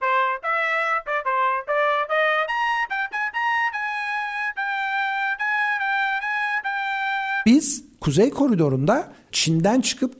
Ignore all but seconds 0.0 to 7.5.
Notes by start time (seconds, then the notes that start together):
0.01 C5
0.43 E5
1.06 D5
1.24 C5
1.67 D5
2.08 D#5
2.47 A#5
2.89 G5
3.11 G#5
3.33 A#5
3.72 G#5
4.55 G5
5.38 G#5
5.79 G5
6.21 G#5
6.63 G5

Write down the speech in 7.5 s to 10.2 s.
biz Kuzey Koridoru'nda Çin'den çıkıp